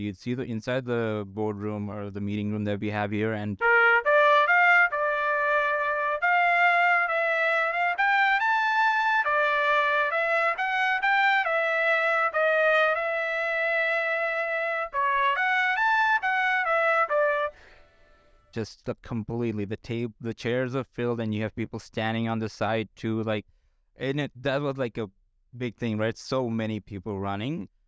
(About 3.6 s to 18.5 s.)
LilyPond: \new Staff \with { instrumentName = "trumpet" } { \time 4/4 \tempo 4 = 138 ais'4 d''4 f''4 d''4~ | d''2 f''2 | e''4. f''8 g''4 a''4~ | a''4 d''2 e''4 |
fis''4 g''4 e''2 | dis''4. e''2~ e''8~ | e''2 cis''4 fis''4 | a''4 fis''4 e''4 d''4 | }